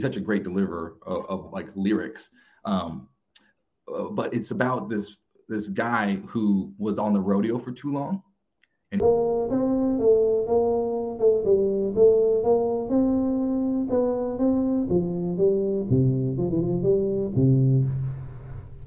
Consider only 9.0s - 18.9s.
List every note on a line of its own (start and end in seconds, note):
9.00 9.49 A#3
9.49 9.99 C4
9.99 10.46 A3
10.46 11.19 A#3
11.19 11.43 A3
11.44 11.93 G3
11.95 12.43 A3
12.43 12.89 A#3
12.89 13.87 C4
13.90 14.38 B3
14.38 14.87 C4
14.89 15.37 F3
15.37 15.86 G3
15.89 16.37 C3
16.37 16.49 F3
16.49 16.61 E3
16.61 16.82 F3
16.82 17.31 G3
17.35 17.84 C3